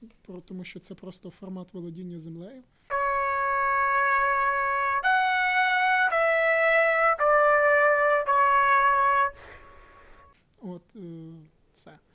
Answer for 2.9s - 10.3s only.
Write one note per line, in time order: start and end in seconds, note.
2.90 5.03 C#5
5.03 6.10 F#5
6.10 7.18 E5
7.19 8.26 D5
8.26 9.33 C#5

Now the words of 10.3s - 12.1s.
От, е, все.